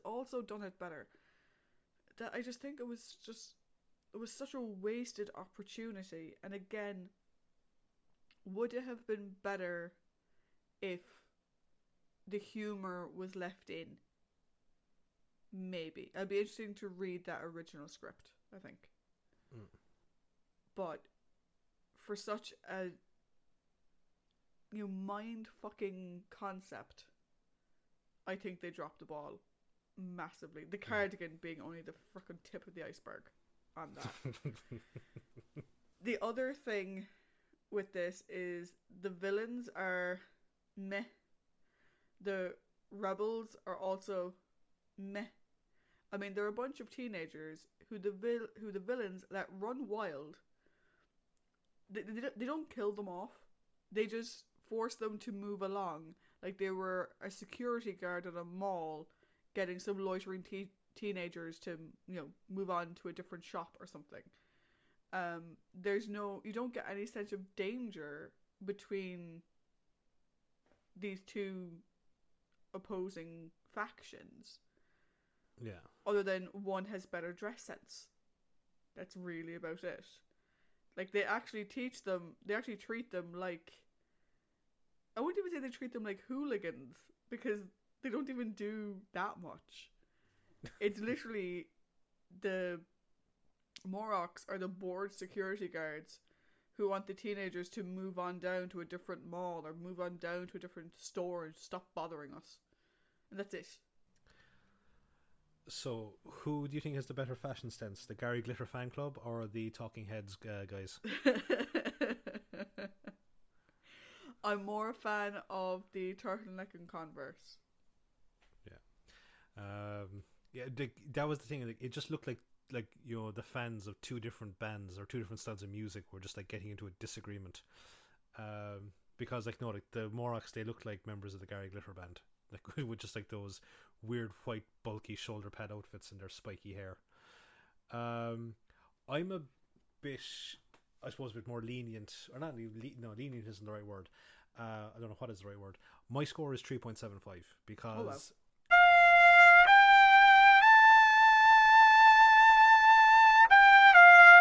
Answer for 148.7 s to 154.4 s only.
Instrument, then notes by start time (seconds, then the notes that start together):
trumpet
148.70 F5
149.66 G5
150.61 A5
153.50 G5
153.93 F5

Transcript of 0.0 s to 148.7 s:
also done it better. That I just think it was just it was such a wasted opportunity, and again, would it have been better if the humor was left in? Maybe. It'd be interesting to read that original script, I think. Mm. But for such a you know mind fucking concept, I think they dropped the ball massively. The mm. cardigan being only the freaking tip of the iceberg on that. the other thing with this is the villains are meh. The rebels are also meh. I mean, they're a bunch of teenagers who the vil- who the villains that run wild. They, they, don't- they don't kill them off. They just force them to move along, like they were a security guard at a mall, getting some loitering te- teenagers to you know move on to a different shop or something. Um, there's no you don't get any sense of danger between these two opposing factions Yeah. other than one has better dress sense. That's really about it. Like they actually teach them, they actually treat them like. I wouldn't even say they treat them like hooligans because they don't even do that much. It's literally the Moroks are the bored security guards who want the teenagers to move on down to a different mall or move on down to a different store and stop bothering us. And that's it. So, who do you think has the better fashion sense, the Gary Glitter fan club or the Talking Heads uh, guys? I'm more a fan of the turtleneck and Converse. Yeah, um, yeah, the, that was the thing. Like, it just looked like like you know the fans of two different bands or two different styles of music were just like getting into a disagreement. Um, because like no, like the Moroks, they look like members of the Gary Glitter band, like with just like those weird white bulky shoulder pad outfits and their spiky hair. Um, I'm a bit, I suppose, a bit more lenient, or not no lenient isn't the right word. uh, I don't know what is the right word. My score is three point seven five because,